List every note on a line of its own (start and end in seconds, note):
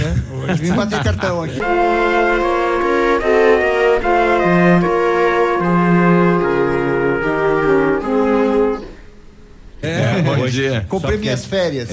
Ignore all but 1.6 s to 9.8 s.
1.60 2.41 A3
1.60 3.20 F4
1.60 2.80 C5
1.60 2.40 F5
2.41 2.81 A#3
2.41 3.19 C#5
2.82 3.21 C#4
2.82 3.22 A#4
3.19 3.61 C4
3.19 3.99 F#4
3.19 3.61 A4
3.19 3.99 D#5
3.61 4.01 A#3
3.61 4.01 A#4
3.99 4.42 A3
3.99 7.19 F4
3.99 4.81 C5
3.99 4.39 F5
4.39 4.84 F3
4.39 4.79 D#5
4.81 5.59 A#3
4.81 5.61 A#4
4.81 5.60 C#5
5.59 6.39 F3
5.59 7.22 G#4
5.59 6.40 C5
6.43 7.21 C#3
6.43 8.03 A#4
7.21 8.01 D#3
7.21 7.61 D#4
7.21 8.00 G4
7.62 8.02 C#4
8.00 8.81 G#3
8.00 8.82 C4
8.00 8.80 G#4
8.00 8.83 G#4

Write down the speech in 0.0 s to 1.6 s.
né? Hoje vim bater cartão aqui.